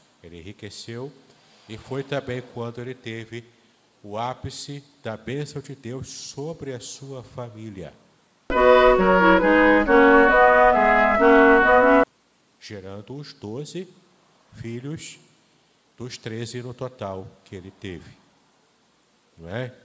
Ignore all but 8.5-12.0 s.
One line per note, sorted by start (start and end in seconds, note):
8.50 8.97 B3
8.50 9.19 F#4
8.50 8.94 B4
8.50 8.96 D#5
8.97 9.41 F#3
8.97 9.41 A#4
8.97 9.38 C#5
9.19 9.40 E4
9.38 9.86 G#3
9.38 9.84 D#4
9.38 9.85 G#4
9.38 9.82 B4
9.85 10.29 A#3
9.85 10.28 C#4
9.85 10.73 F#4
9.85 10.29 C#5
10.28 11.16 B3
10.28 10.73 B3
10.28 10.72 D#5
10.72 11.19 G#3
10.72 11.17 G#4
10.72 11.60 E5
11.17 11.63 A#3
11.17 11.61 C#4
11.17 12.04 F#4
11.62 11.82 B3
11.62 12.04 B3
11.62 11.82 D#5
11.82 12.04 C#4
11.82 12.04 E5